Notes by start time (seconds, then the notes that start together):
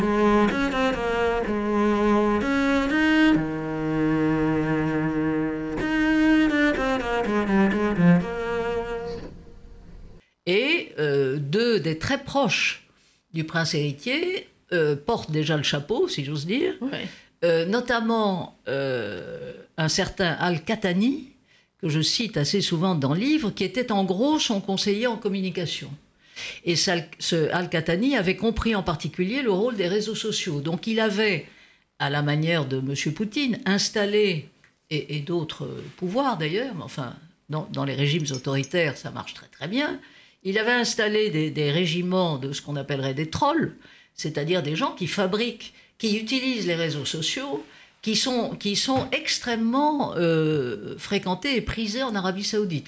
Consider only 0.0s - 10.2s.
0.00 G#3
0.51 C#4
0.71 C4
0.93 A#3
1.46 G#3
2.41 C#4
2.89 D#4
3.35 D#3
5.80 D#4
6.50 D4
6.77 C4
7.00 A#3
7.25 G#3
7.46 G3
7.72 G#3
7.96 F3
8.20 A#3